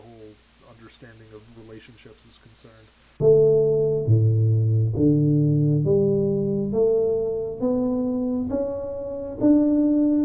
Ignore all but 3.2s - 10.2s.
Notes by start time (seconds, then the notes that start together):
3.20 A3
4.06 A2
4.96 D3
5.84 G3
6.72 A3
7.60 B3
8.49 C#4
9.40 D4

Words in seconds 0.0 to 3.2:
whole understanding of relationships is concerned.